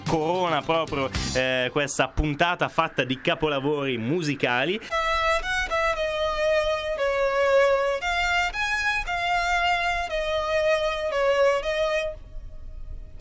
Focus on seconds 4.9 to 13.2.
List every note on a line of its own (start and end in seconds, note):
4.90 5.42 E5
5.42 5.68 F#5
5.70 5.95 E5
5.95 6.97 D#5
6.97 8.01 C#5
8.01 8.52 F5
8.53 9.04 G#5
9.06 10.09 F5
10.09 11.11 D#5
11.11 11.62 C#5
11.62 12.14 D#5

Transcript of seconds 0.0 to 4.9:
corona proprio eh, questa puntata fatta di capolavori musicali.